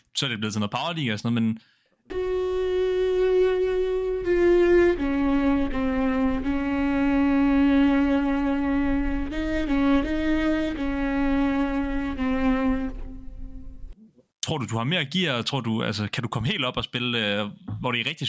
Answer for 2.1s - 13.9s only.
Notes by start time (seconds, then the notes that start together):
2.10 F#4
4.24 F4
4.97 C#4
5.71 C4
6.43 C#4
9.31 D#4
9.67 C#4
10.03 D#4
10.76 C#4
12.16 C4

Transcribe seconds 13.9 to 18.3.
tror du, du har mere gear? Tror du, altså, kan du komme helt op og spille, øh, hvor det er rigtig